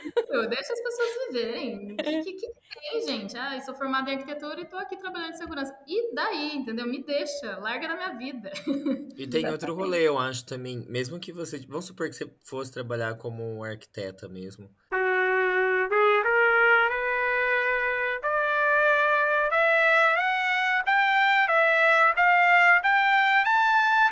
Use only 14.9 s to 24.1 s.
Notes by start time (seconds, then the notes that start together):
14.91 F#4
15.90 G#4
16.24 A#4
16.89 B4
18.23 D5
19.50 E5
20.16 F#5
20.86 G5
21.48 E5
22.16 F5
22.83 G5
23.44 A5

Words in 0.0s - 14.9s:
Eu, deixa as pessoas viverem. O que, que, que, tem, gente? Ah, eu sou formada em arquitetura e tô aqui trabalhando em segurança. E daí, entendeu? Me deixa, larga da minha vida. E tem Exatamente. outro rolê, eu acho também. Mesmo que você. Vamos supor que você fosse trabalhar como arquiteta mesmo.